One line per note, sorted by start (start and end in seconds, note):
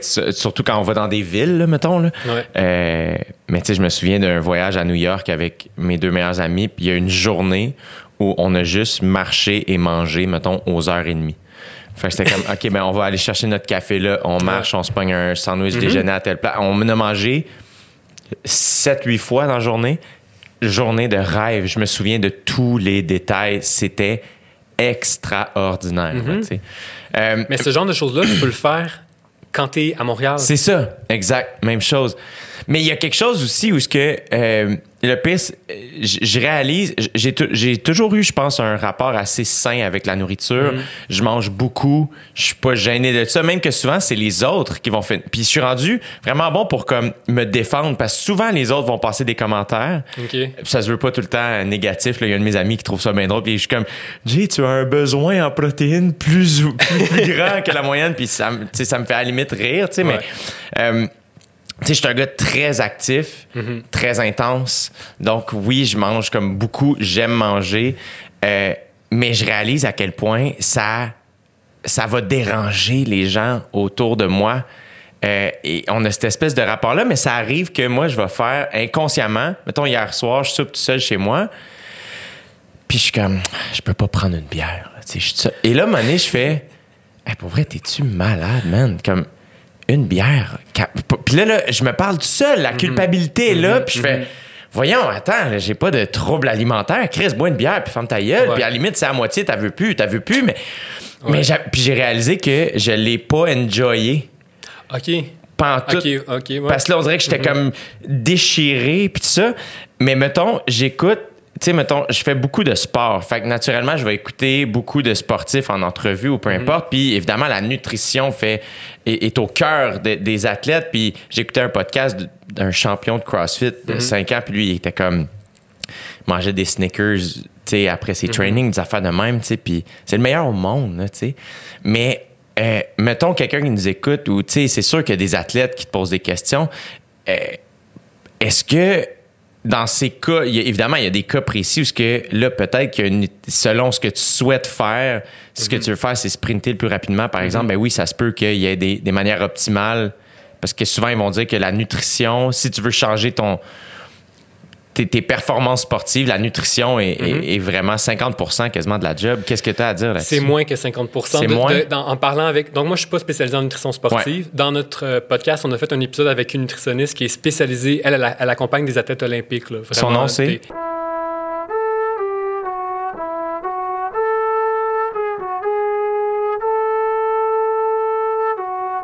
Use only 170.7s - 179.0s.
170.70 171.68 E4
171.68 172.17 A4
172.17 172.64 G4
172.64 173.13 F#4
173.16 173.62 E4
173.62 174.12 F#4
174.13 175.12 A4
175.14 175.38 G#4
175.39 175.62 F#4
175.62 176.60 G#4
176.60 178.56 A4
178.56 179.03 F#4